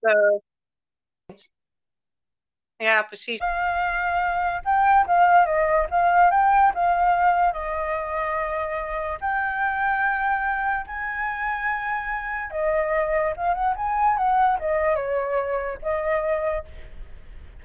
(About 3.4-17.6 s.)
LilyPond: \new Staff \with { instrumentName = "flute" } { \time 4/4 \tempo 4 = 145 f''2. g''4 | f''4 dis''4 f''4 g''4 | f''2 dis''2~ | dis''2 g''2~ |
g''2 gis''2~ | gis''2 dis''2 | f''8 fis''8 gis''4 fis''4 dis''4 | cis''2 dis''2 | }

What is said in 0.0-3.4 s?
Uh, ja, precies.